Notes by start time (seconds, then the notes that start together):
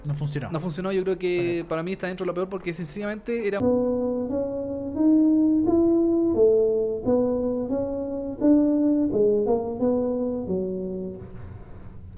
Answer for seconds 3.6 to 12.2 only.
3.60 B3
4.29 C#4
4.95 D#4
5.66 E4
6.34 A3
7.05 B3
7.69 C#4
8.40 D4
9.12 G#3
9.46 A#3
9.79 B3
10.47 F#3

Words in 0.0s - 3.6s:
No funcionó. No funcionó, yo creo que para mí está dentro de lo peor porque sencillamente era